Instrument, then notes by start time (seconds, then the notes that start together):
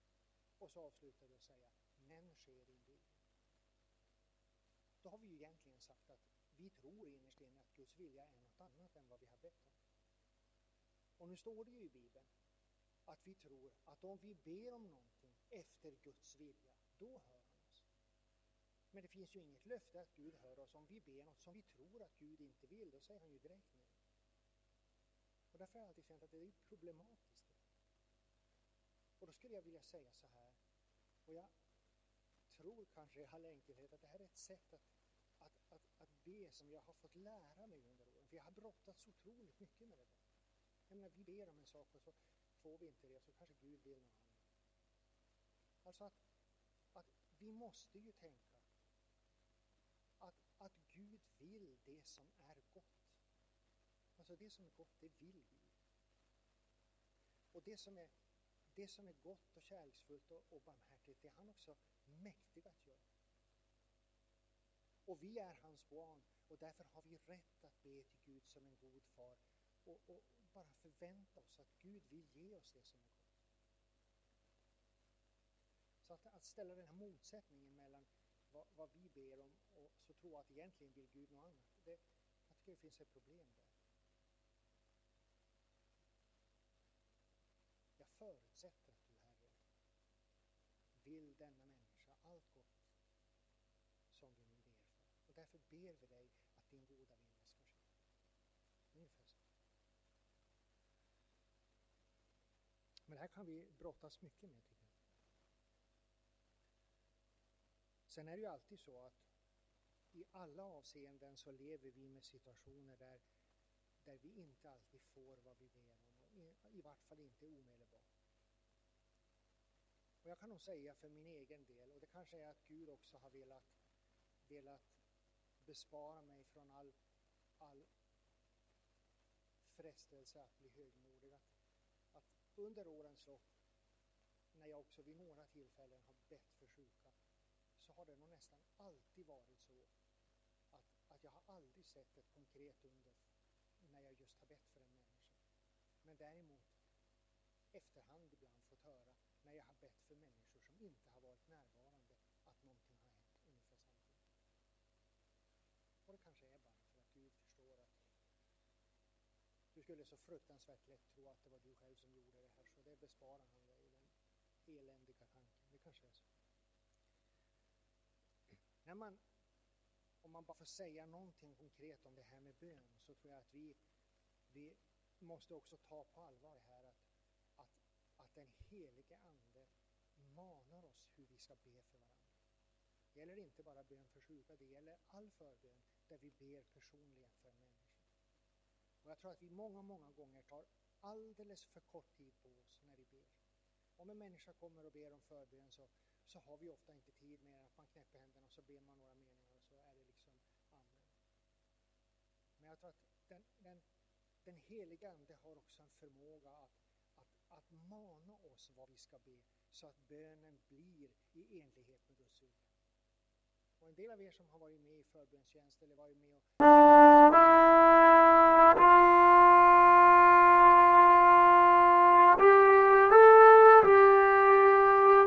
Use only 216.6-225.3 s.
trombone
216.60 D4
217.31 E4
218.76 F4
222.39 G4
223.11 A4
223.83 G4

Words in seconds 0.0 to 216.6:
Och så avslutar vi och säga, men sker din vilja. Då har vi ju egentligen sagt att vi tror innerst inne att Guds vilja är något annat än vad vi har bett om. Och nu står det ju i Bibeln att vi tror att om vi ber om någonting efter Guds vilja, då hör han oss. Men det finns ju inget löfte att Gud hör oss om vi ber något som vi tror att Gud inte vill, då säger han ju direkt nej. Och därför har jag alltid känt att det är problematiskt. Och då skulle jag vilja säga så här, och jag tror kanske i all enkelhet att det här är ett sätt att, att, att, att be som jag har fått lära mig under åren, för jag har brottats otroligt mycket med det där. Jag menar, vi ber om en sak och så får vi inte det, så kanske Gud vill något annat. Alltså att, att vi måste ju tänka att, att Gud vill det som är gott. Alltså det som är gott, det vill Gud. Och det som är det som är gott och kärleksfullt och, och barmhärtigt, det är han också mäktig att göra. Och vi är hans barn och därför har vi rätt att be till Gud som en god far och, och bara förvänta oss att Gud vill ge oss det som är gott. Så att, att ställa den här motsättningen mellan vad, vad, vi ber om och så tro att egentligen vill Gud något annat, det, jag tycker det finns ett problem där. Jag förutsätter att du, Herre, vill denna människa allt gott som vi nu ber för. Och därför ber vi dig att din goda vilja ska ske. Ungefär så. Men det här kan vi brottas mycket med tycker jag. Sen är det ju alltid så att i alla avseenden så lever vi med situationer där, där vi inte alltid får vad vi ber om, i, vart fall inte omedelbart. Och jag kan nog säga för min egen del, och det kanske är att Gud också har velat, velat bespara mig från all, all frestelse att bli högmodig. Att, att under årens lopp, när jag också vid några tillfällen har bett för sjuka, så har det nog nästan alltid varit så att, att jag har aldrig sett ett konkret under när jag just har bett för en människa. Men däremot efterhand ibland fått höra när jag har bett för människor som inte har varit närvarande att någonting har hänt ungefär samtidigt. Och det kanske är bara för att Gud förstår att du skulle så fruktansvärt lätt tro att det var du själv som gjorde det här så det besparar han dig den eländiga tanken. Det kanske är så. När man, om man bara får säga någonting konkret om det här med bön så tror jag att vi, vi måste också ta på allvar här att, att, att den helige Ande manar oss hur vi ska be för varandra. Det gäller inte bara bön för sjuka, det gäller all förbön där vi ber personligen för en människa. Och jag tror att vi många, många gånger tar alldeles för kort tid på oss när vi ber. Om en människa kommer och ber om förbön så så har vi ofta inte tid med att man knäpper händerna och så ber man några meningar och så är det liksom amen. Men jag tror att den, den, den heliga Ande har också en förmåga att, att, att mana oss vad vi ska be så att bönen blir i enlighet med Guds vilja. Och en del av er som har varit med i förbönstjänst eller varit med och